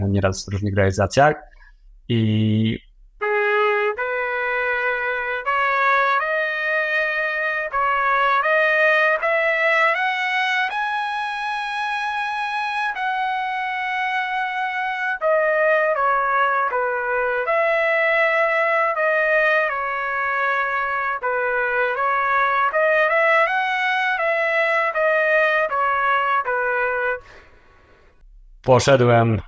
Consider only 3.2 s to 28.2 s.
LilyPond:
\new Staff \with { instrumentName = "trumpet" } { \time 4/4 \tempo 4 = 80 gis'4 b'2 cis''4 | dis''2 cis''4 dis''4 | e''4 fis''4 gis''2~ | gis''4 fis''2. |
dis''4 cis''4 b'4 e''4~ | e''4 dis''4 cis''2 | b'4 cis''4 dis''8 e''8 fis''4 | e''4 dis''4 cis''4 b'4 | }